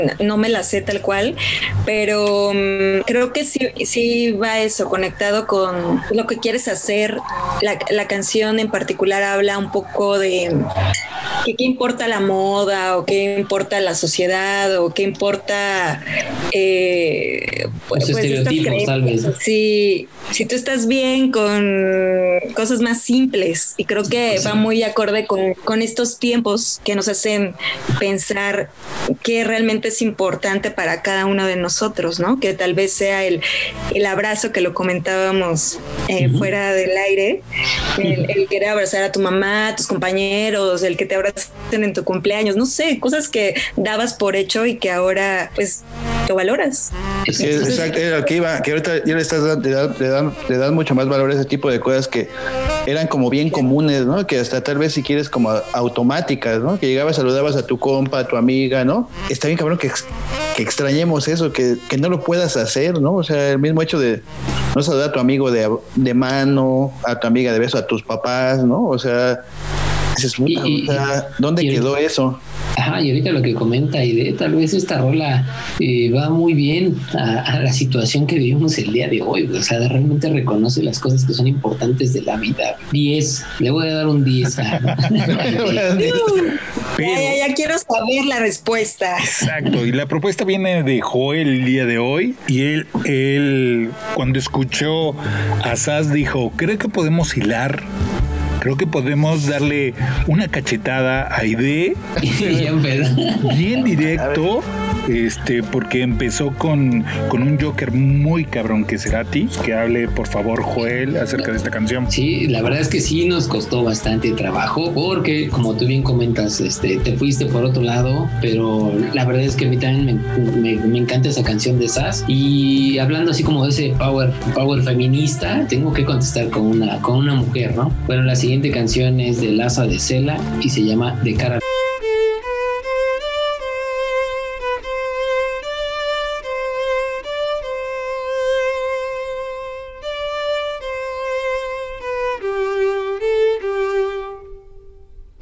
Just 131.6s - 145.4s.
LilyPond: \new Staff \with { instrumentName = "violin" } { \time 4/4 \tempo 4 = 150 c''4 a'4 b'4 c''4 | d''4 c''2~ c''8 b'8 | c''2 d''2 | c''2 d''4 c''4~ |
c''1~ | c''4 d''2 c''4~ | c''2 b'4 g'4~ | g'4 a'4 g'2 | }